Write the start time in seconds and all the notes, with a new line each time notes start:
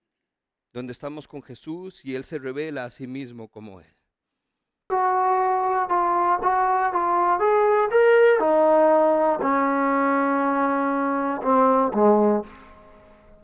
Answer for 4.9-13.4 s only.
4.90 F#4
5.89 F4
6.42 F#4
6.92 F4
7.39 G#4
7.90 A#4
8.39 D#4
9.41 C#4
11.42 C4
11.93 G#3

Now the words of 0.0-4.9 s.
Donde estamos con Jesús y Él se revela a sí mismo como Él.